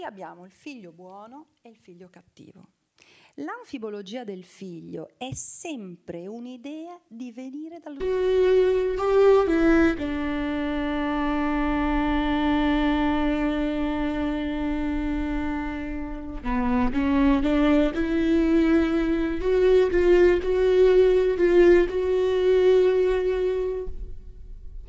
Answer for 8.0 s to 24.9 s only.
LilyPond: \new Staff \with { instrumentName = "viola" } { \time 4/4 \tempo 4 = 121 fis'2 g'4 e'4 | d'1~ | d'1~ | d'1~ |
d'4 b4 cis'4 d'4 | e'2. fis'4 | f'4 fis'2 f'4 | fis'1 | }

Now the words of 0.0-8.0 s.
abbiamo il figlio buono e il figlio cattivo. L'anfibologia del figlio è sempre un'idea di venire dallo